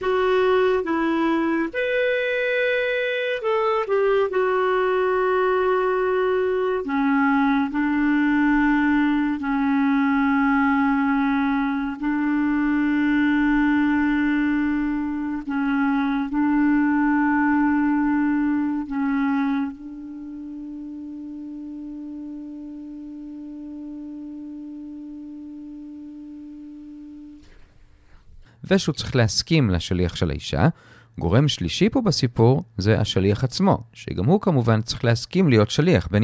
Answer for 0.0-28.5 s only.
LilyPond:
\new Staff \with { instrumentName = "clarinet" } { \time 4/4 \tempo 4 = 70 fis'4 e'4 b'2 | a'8 g'8 fis'2. | cis'4 d'2 cis'4~ | cis'2 d'2~ |
d'2 cis'4 d'4~ | d'2 cis'4 d'4~ | d'1~ | d'1 | }